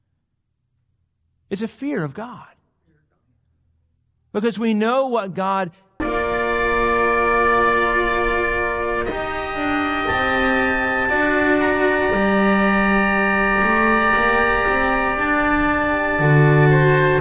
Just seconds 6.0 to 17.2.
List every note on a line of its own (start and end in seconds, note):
6.00 9.08 A#3
6.00 9.06 F4
6.00 9.05 D5
6.00 10.06 A#5
9.05 9.55 D#4
9.05 11.09 G4
9.05 11.08 D#5
9.55 10.06 D4
10.06 11.11 C4
10.06 11.58 A5
11.08 12.10 D4
11.08 12.10 F#4
11.08 16.68 D5
11.60 15.15 A#5
12.10 13.62 G3
12.10 16.21 G4
13.63 14.14 A3
14.15 14.66 A#3
14.68 15.17 C4
15.17 16.18 D4
15.17 17.21 A5
16.18 17.20 D3
16.18 17.21 F#4
16.70 17.21 C5